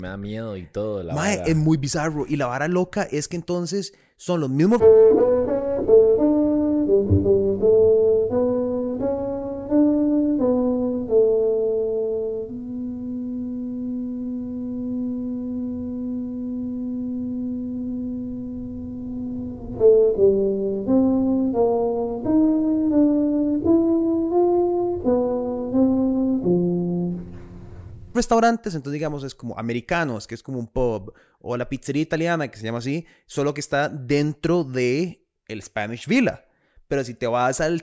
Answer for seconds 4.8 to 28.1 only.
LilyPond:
\new Staff \with { instrumentName = "tuba" } { \time 4/4 \tempo 4 = 86 a8 b8 cis'8 a8 d'4 g16 g,16 g8 | a4 b4 cis'4 d'4 | b4 a2 b4~ | b1~ |
b1~ | b4. a8 g4 c'4 | ais4 dis'4 d'4 e'4 | f'4 b4 c'4 f4 | }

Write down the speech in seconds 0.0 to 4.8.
me da miedo y todo. La mae, vara. es muy bizarro. Y la vara loca es que entonces son los mismos